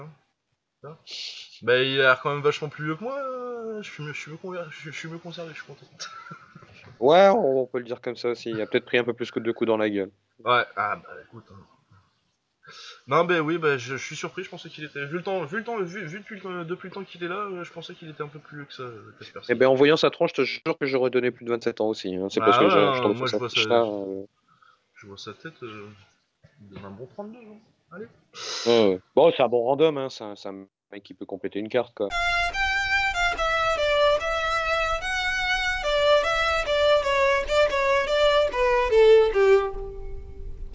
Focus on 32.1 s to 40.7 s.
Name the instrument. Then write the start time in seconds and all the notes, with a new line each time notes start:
violin
32.10 F5
32.53 G5
33.13 F5
33.37 E5
33.77 D5
34.20 E5
35.01 F#5
35.83 D5
36.24 E5
36.66 D5
37.03 C#5
37.48 D5
37.70 C#5
38.07 D5
38.52 B4
38.90 A4
39.33 G4